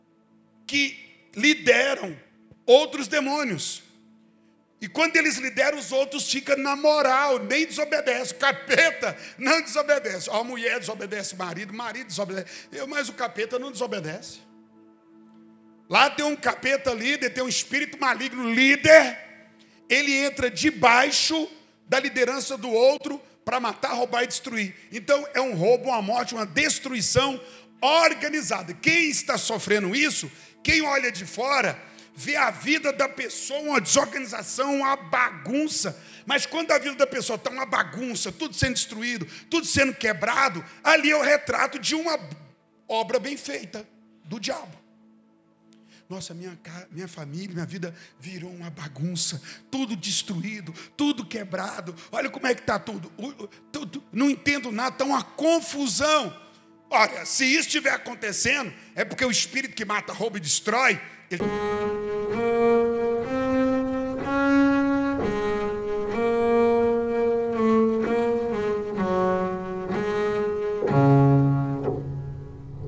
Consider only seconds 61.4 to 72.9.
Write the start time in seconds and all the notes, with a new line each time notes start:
61.40 G#3
62.34 A#3
63.24 C4
64.24 C#4
65.22 G#3
66.13 A#3
67.56 A3
68.05 A#3
68.52 G#3
68.98 F#3
69.94 G#3
70.90 C#3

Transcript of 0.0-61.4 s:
que lideram outros demônios. E quando eles lideram, os outros ficam na moral, nem desobedece. O capeta não desobedece. A mulher desobedece o marido, o marido desobedece. Eu, mas o capeta não desobedece. Lá tem um capeta líder, tem um espírito maligno líder. Ele entra debaixo da liderança do outro para matar, roubar e destruir. Então é um roubo, uma morte, uma destruição organizada. Quem está sofrendo isso, quem olha de fora, vê a vida da pessoa uma desorganização, uma bagunça. Mas quando a vida da pessoa está uma bagunça, tudo sendo destruído, tudo sendo quebrado, ali é o retrato de uma obra bem feita do diabo. Nossa, minha, minha família, minha vida virou uma bagunça, tudo destruído, tudo quebrado. Olha como é que está tudo. tudo. Não entendo nada, está uma confusão. Olha, se isso estiver acontecendo, é porque o espírito que mata, rouba e destrói ele